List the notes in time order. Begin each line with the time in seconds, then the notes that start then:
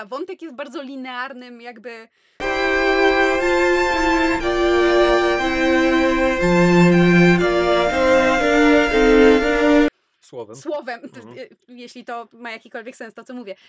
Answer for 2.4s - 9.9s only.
2.40 E4 G4 C5 G5
3.38 F4 A5
3.93 E4
4.39 A#3 F4 D5 G5
5.38 C4 E4 C5
6.39 F3 F4 A5
6.91 G5
7.38 A#3 D5 F5
7.88 C4 D#4 C5
8.39 D4 A#4
8.90 C4 D#4 A4
9.39 D4 A#4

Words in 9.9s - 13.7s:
słowem, słowem mhm. jeśli to ma jakikolwiek sens, to co mówię.